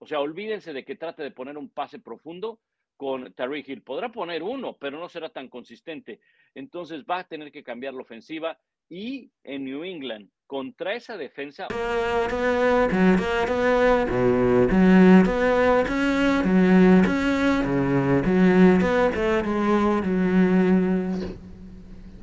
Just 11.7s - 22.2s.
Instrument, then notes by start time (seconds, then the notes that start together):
cello
11.70 A#3
12.29 B3
12.91 F#3
13.18 A#3
13.47 B3
14.09 B2
14.70 F#3
15.25 B3
15.87 C#4
16.44 F#3
17.06 C#4
17.64 C#3
18.25 F#3
18.81 B3
19.15 A3
19.44 G#3
20.02 F#3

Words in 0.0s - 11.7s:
O sea, olvídense de que trate de poner un pase profundo con Tariq Hill. Podrá poner uno, pero no será tan consistente. Entonces va a tener que cambiar la ofensiva y en New England, contra esa defensa,